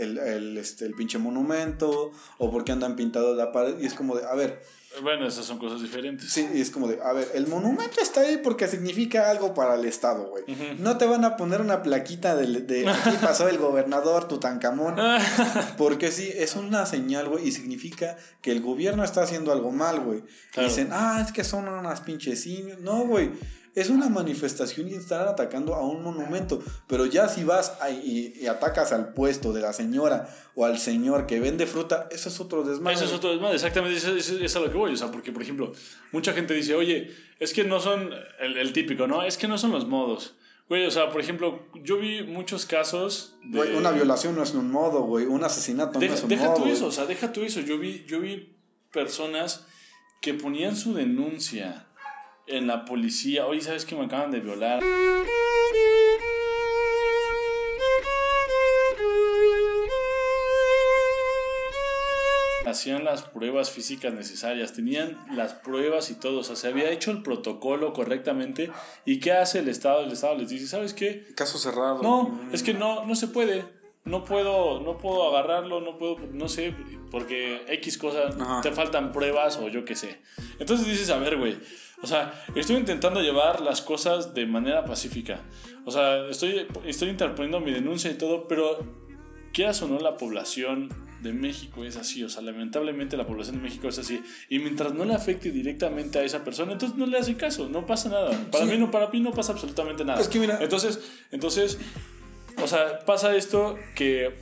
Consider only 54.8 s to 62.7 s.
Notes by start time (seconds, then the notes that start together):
54.80 F#4
55.26 A#4
55.72 A4
56.19 A#4
57.78 C5
58.03 C#5
58.48 C5
58.97 G#4
59.87 C5
61.71 C#5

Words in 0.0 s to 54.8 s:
el, el, este, el pinche monumento o por qué andan pintados la pared. Y es como de, a ver, bueno, esas son cosas diferentes. Sí, y es como de, a ver, el monumento está ahí porque significa algo para el Estado, güey. No te van a poner una plaquita de, de aquí pasó el gobernador Tutankamón. porque sí, es una señal, güey, y significa que el gobierno está haciendo algo mal, güey. Dicen, ah, es que son unas pinches simios. No, güey es una manifestación y están atacando a un monumento. Pero ya si vas y, atacas al puesto de la señora o al señor que vende fruta, eso es otro desmadre. Eso es otro desmadre, exactamente, eso, es a lo que voy. O sea, porque, por ejemplo, mucha gente dice, oye, es que no son el, típico, ¿no? Es que no son los modos. Güey, o sea, por ejemplo, yo vi muchos casos de... una violación no es un modo, güey. Un asesinato no es un deja modo. Deja tú eso, o sea, deja tú eso. Yo vi, yo vi personas que ponían su denuncia en la policía, oye, ¿sabes que me acaban de violar?